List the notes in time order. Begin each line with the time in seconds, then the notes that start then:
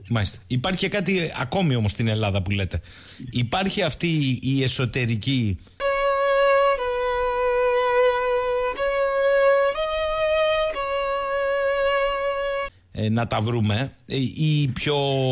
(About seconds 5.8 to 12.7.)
5.80 C#5
6.77 B4
8.76 C#5
9.74 D#5
10.74 C#5